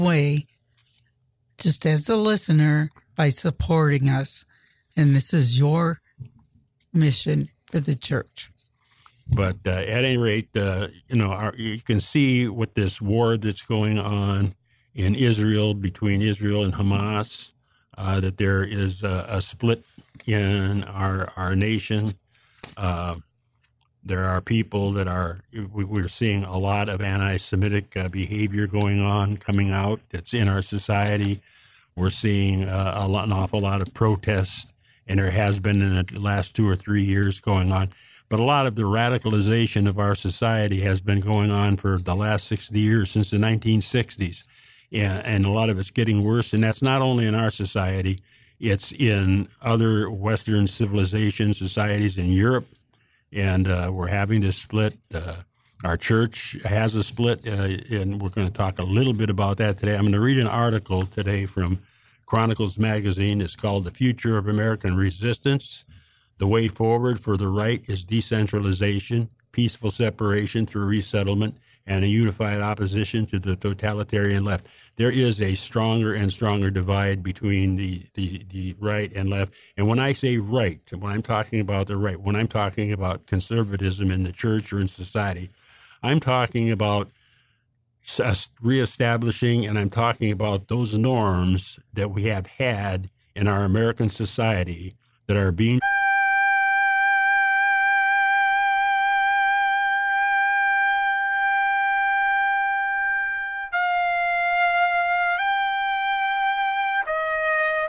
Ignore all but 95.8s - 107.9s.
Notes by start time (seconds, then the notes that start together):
95.80 G5
103.72 F5
105.37 G5
107.06 D#5